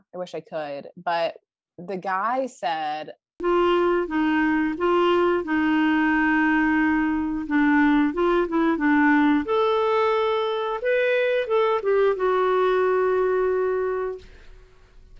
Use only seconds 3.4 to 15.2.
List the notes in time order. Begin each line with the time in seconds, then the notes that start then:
3.40 F4
4.07 D#4
4.78 F4
5.44 D#4
7.47 D4
8.13 F4
8.47 E4
8.77 D4
9.45 A4
10.82 B4
11.47 A4
11.82 G4
12.15 F#4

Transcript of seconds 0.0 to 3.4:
I wish I could. But the guy said